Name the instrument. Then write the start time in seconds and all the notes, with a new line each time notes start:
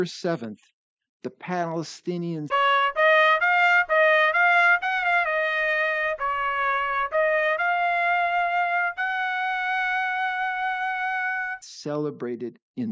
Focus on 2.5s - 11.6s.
trumpet
2.50 C#5
2.95 D#5
3.40 F5
3.88 D#5
4.33 F5
4.81 F#5
5.04 F5
5.25 D#5
6.18 C#5
7.11 D#5
7.58 F5
8.96 F#5